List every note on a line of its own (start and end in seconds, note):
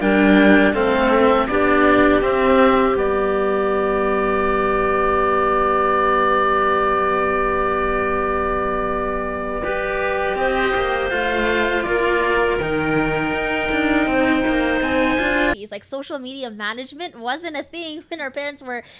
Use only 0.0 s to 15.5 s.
0.00 0.73 G3
0.00 0.74 D4
0.00 0.73 A#4
0.00 0.74 G5
0.73 1.47 A3
0.73 1.48 C4
0.73 1.47 A4
0.73 1.10 F5
1.10 1.47 E5
1.47 2.22 B3
1.47 2.21 D4
1.47 9.63 G4
1.47 2.21 D5
2.21 2.95 C4
2.21 2.96 E5
2.95 10.35 G3
2.95 9.62 B3
2.95 10.38 D5
9.63 11.10 G4
9.63 10.37 B4
10.35 10.72 C4
10.35 11.86 C5
10.35 11.09 D#5
10.74 11.11 A#3
11.09 11.85 A3
11.09 12.58 F4
11.09 11.83 F5
11.83 12.59 A#3
11.83 14.09 A#4
11.83 12.57 D5
12.58 13.31 D#3
12.58 15.18 D#4
12.58 14.80 G5
13.31 13.69 D#4
13.71 14.06 D4
14.06 14.43 C4
14.06 15.54 C5
14.47 14.81 A#3
14.81 15.18 C4
14.81 15.54 G#5
15.18 15.54 D4
15.18 15.54 F4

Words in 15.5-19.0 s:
80s like social media management wasn't a thing when our parents were